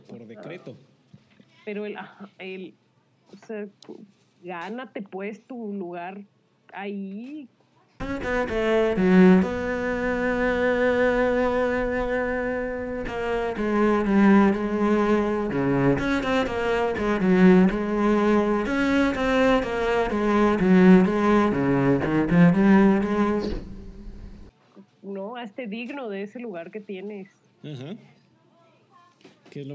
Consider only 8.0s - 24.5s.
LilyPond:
\new Staff \with { instrumentName = "cello" } { \time 4/4 \tempo 4 = 124 cis'8 b8 a4 fis4 b4~ | b1~ | b2~ b8 ais4 gis8~ | gis8 g4 gis2 cis8~ |
cis8 cis'8 c'8 ais4 gis8 fis4 | gis2 cis'4 c'4 | ais4 gis4 fis4 gis4 | cis4 dis8 f8 g4 gis4 | }